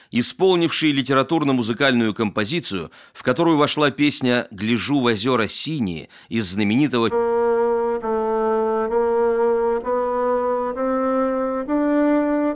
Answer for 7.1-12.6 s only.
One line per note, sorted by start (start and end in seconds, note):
7.10 8.00 A#3
8.02 8.89 A3
8.89 9.80 A#3
9.83 10.74 B3
10.74 11.65 C4
11.67 12.55 D4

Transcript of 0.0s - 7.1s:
исполнившие литературно-музыкальную композицию, в которую вошла песня «Гляжу в озера синие» из знаменитого